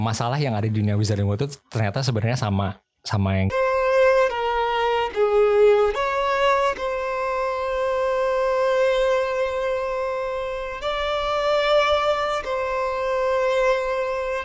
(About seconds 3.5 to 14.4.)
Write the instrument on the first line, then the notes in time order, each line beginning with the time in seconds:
violin
3.50 C5
4.29 A#4
5.14 G#4
5.94 C#5
6.77 C5
10.81 D5
12.44 C5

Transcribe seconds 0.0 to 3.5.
masalah yang ada di dunia Wizarding World itu ternyata sebenarnya sama sama yang